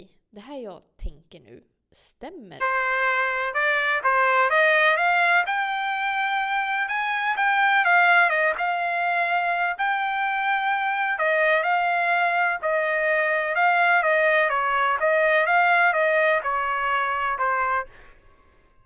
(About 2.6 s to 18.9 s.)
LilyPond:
\new Staff \with { instrumentName = "trumpet" } { \time 4/4 \tempo 4 = 126 c''2 d''4 c''4 | dis''4 f''4 g''2~ | g''4 gis''4 g''4 f''4 | dis''8 f''2~ f''8 g''4~ |
g''2 dis''4 f''4~ | f''4 dis''2 f''4 | dis''4 cis''4 dis''4 f''4 | dis''4 cis''2 c''4 | }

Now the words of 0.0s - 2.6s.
okay, det här jag tänker nu, stämmer